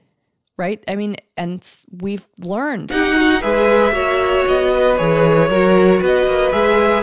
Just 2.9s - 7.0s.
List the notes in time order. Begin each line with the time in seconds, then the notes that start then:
2.90 D#4 G4 F#5
3.16 F#4
3.41 G#3 G#4 B4 E5
3.91 A#3 F#4 C#5
4.47 B3 D#5
4.74 B4
4.97 E3 G#4 C#5
5.48 F#3 F#4 A#4
6.00 B3 B4 D#5
6.26 A#3
6.52 G#3 G#4 E5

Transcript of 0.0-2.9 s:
Right? I mean, and we've learned